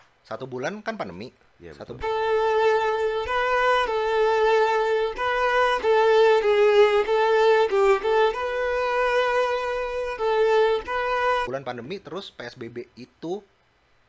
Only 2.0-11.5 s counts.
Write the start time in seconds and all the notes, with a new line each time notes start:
2.01 A4
3.26 B4
3.86 A4
5.16 B4
5.82 A4
6.41 G#4
7.06 A4
7.70 G4
8.02 A4
8.33 B4
10.18 A4
10.86 B4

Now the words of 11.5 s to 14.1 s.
bulan pandemi terus PSBB itu